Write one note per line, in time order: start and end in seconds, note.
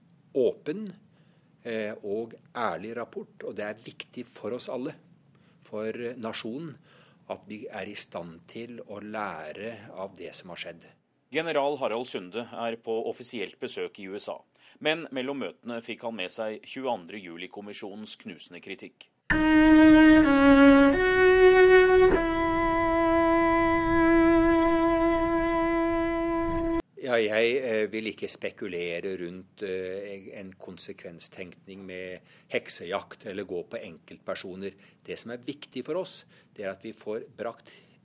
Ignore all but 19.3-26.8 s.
19.31 20.24 D#4
20.24 20.92 C#4
20.92 22.10 F#4
22.14 26.80 E4